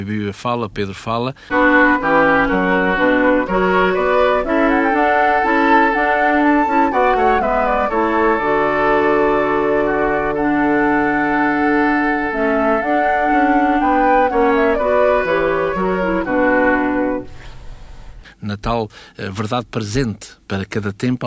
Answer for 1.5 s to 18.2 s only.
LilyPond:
<<
  \new Staff \with { instrumentName = "flute" } { \time 4/4 \tempo 4 = 122 b'2 ais'4 b'4 | cis''4 d''4 e''8 fis''16 g''16 fis''4 | a''4 fis''4 a''4 fis''4 | e''8 d''8 cis''4 d''2~ |
d''2 fis''2~ | fis''2 e''4 fis''4~ | fis''4 g''4 fis''8 e''8 d''4 | cis''2 b'2 | }
  \new Staff \with { instrumentName = "oboe" } { \time 4/4 fis'4 g'4 fis'2 | ais'4 b'4 a'2~ | a'2. d''8 cis''8 | b'4 a'2.~ |
a'4 fis'4 a'2~ | a'1~ | a'4 b'4 cis''4 b'4~ | b'4 ais'4 fis'2 | }
  \new Staff \with { instrumentName = "clarinet" } { \time 4/4 d'4 cis'2 d'4 | fis'2 e'4 d'4 | e'4 d'4. e'8 fis'4 | b4 e'4 fis'2~ |
fis'2 d'2~ | d'2 cis'4 d'4~ | d'2 cis'4 fis'4 | g'4 fis'8 e'8 d'2 | }
  \new Staff \with { instrumentName = "bassoon" } { \time 4/4 b4 e4 fis4 b,4 | fis4 b4 cis'4 d'4 | cis'4 d'4. cis'8 b8 a8 | gis4 a4 d2~ |
d1~ | d2 a4 d'4 | cis'4 b4 ais4 b4 | e4 fis4 b,2 | }
>>